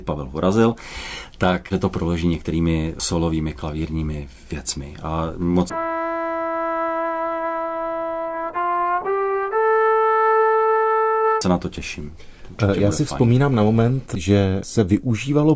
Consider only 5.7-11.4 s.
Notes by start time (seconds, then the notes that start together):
5.70 E4
8.54 F4
9.05 G4
9.51 A4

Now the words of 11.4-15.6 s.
se na to těším. Určitě Já si vzpomínám na moment, že se využívalo